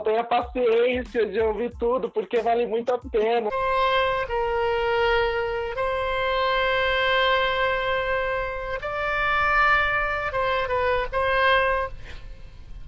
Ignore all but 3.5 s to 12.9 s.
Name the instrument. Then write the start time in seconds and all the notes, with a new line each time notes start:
oboe
3.50 C5
4.28 A#4
5.75 C5
8.81 D5
10.32 C5
10.68 B4
11.12 C5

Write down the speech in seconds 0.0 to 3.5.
tenha paciência de ouvir tudo, porque vale muito a pena